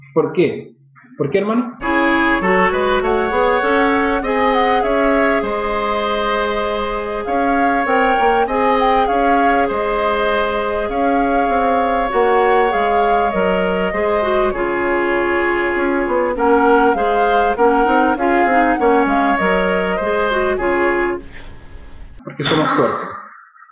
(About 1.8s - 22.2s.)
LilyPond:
<<
  \new Staff \with { instrumentName = "flute" } { \time 4/4 \tempo 4 = 99 cis''2 fis''2 | gis''8 fis''8 e''4 dis''2~ | dis''4 f''4 g''4 gis''8 g''8 | f''4 dis''2 f''4~ |
f''4 fis''4 f''4 dis''4~ | dis''4 cis''2. | fis''4 f''4 fis''4 f''4 | fis''8 f''8 dis''2 cis''4 | }
  \new Staff \with { instrumentName = "oboe" } { \time 4/4 gis'4 a'8 b'8 cis''2 | dis''4 cis''4 c''2~ | c''4 cis''2 dis''4 | cis''4 c''2 cis''4~ |
cis''1 | c''4 gis'2. | ais'4 c''4 ais'4 gis'4 | cis''2 c''4 gis'4 | }
  \new Staff \with { instrumentName = "clarinet" } { \time 4/4 e'4 fis'4. gis'8 a'4 | gis'1~ | gis'2 ais'4 gis'4~ | gis'1~ |
gis'4 fis'4 gis'4 ais'4 | gis'8 fis'8 f'2. | cis'4 gis'4 cis'8 dis'8 f'8 dis'8 | cis'4 ais'4 gis'8 fis'8 f'4 | }
  \new Staff \with { instrumentName = "bassoon" } { \time 4/4 cis4 fis8 gis8 a8 b8 cis'4 | c'4 cis'4 gis2~ | gis4 cis'4 c'8 ais8 c'4 | cis'4 gis2 cis'4 |
c'4 ais4 gis4 fis4 | gis4 cis2 cis'8 b8 | ais4 gis4 ais8 c'8 cis'8 c'8 | ais8 gis8 fis4 gis4 cis4 | }
>>